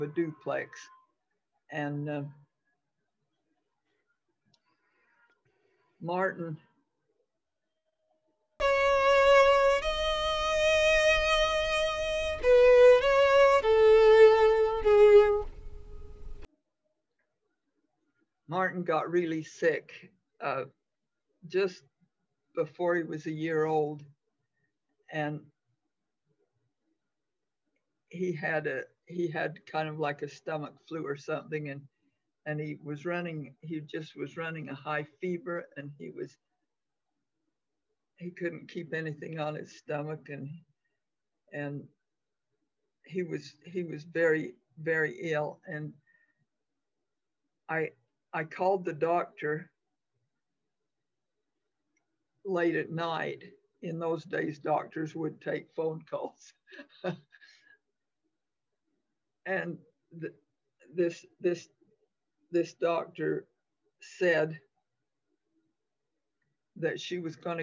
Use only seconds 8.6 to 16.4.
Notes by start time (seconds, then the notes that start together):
8.60 C#5
9.81 D#5
12.43 B4
13.01 C#5
13.62 A4
14.82 G#4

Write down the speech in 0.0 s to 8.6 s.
a duplex. And uh, Martin,